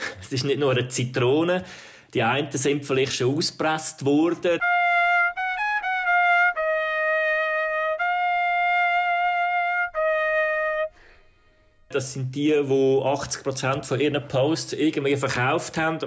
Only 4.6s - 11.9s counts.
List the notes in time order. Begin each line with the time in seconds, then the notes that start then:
4.60 F5
5.36 F#5
5.57 G#5
5.82 F#5
6.05 F5
6.55 D#5
7.98 F5
9.94 D#5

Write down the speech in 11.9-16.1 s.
Das sind die, die 80% von ihren Posts irgendwie verkauft haben.